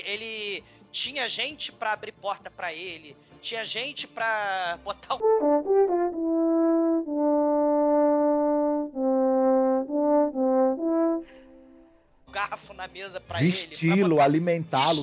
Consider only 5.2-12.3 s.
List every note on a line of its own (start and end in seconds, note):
5.20 5.40 A4
5.40 5.64 D4
5.65 5.88 G4
5.88 6.11 F4
6.12 7.05 E4
7.05 8.93 D4
8.93 9.87 C4
9.87 10.32 D4
10.32 10.77 C4
10.77 11.24 E4